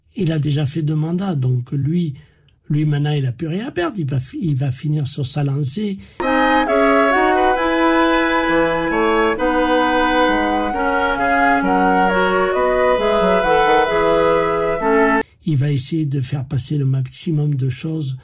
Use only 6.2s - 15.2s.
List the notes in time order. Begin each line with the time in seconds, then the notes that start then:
6.20 C4 D#4 D#5 G#5
6.66 C#4 G#4 C#5 E5
7.09 D#4 F#4 F#5
7.35 B4
7.55 E4 G#5
8.48 E3
8.90 A3 C#5
9.36 B3 D#4 B4 F#5
10.28 G#3
10.72 C#4 A#4
11.15 C#3 G#4 F5
11.61 F#3 A#4 F#5
12.08 F#4 C#5
12.52 B3 B4 D#5
12.97 G#3 G#4 E5
13.20 F#3
13.43 E3 A4 F#5
13.65 D#3
13.84 E3 G#4 E5
14.79 A3 C#4 A4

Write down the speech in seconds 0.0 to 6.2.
il a déjà fait deux mandats, donc lui, lui maintenant, il a plus rien à perdre. Il va, il va finir sur sa lancée.